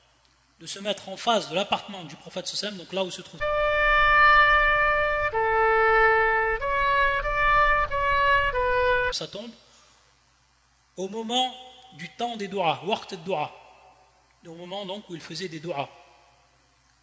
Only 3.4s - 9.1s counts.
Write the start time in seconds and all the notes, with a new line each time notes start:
3.40 D5
5.32 A4
6.60 C#5
7.22 D5
7.90 C#5
8.53 B4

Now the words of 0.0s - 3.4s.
de se mettre en face de l'appartement du prophète sallam, donc là où se trouve